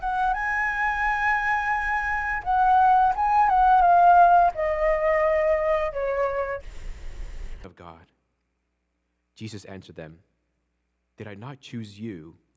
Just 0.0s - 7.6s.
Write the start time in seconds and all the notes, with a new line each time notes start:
0.00 F#5
0.33 G#5
2.43 F#5
3.15 G#5
3.49 F#5
3.81 F5
4.54 D#5
5.92 C#5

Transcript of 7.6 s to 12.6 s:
of God. Jesus answered them, Did I not choose you,